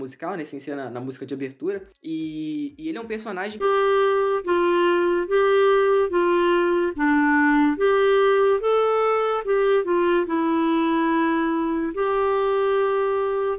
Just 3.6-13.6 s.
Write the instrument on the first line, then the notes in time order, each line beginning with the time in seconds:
clarinet
3.60 G4
4.44 F4
5.27 G4
6.09 F4
6.96 D4
7.77 G4
8.60 A4
9.44 G4
9.84 F4
10.26 E4
11.94 G4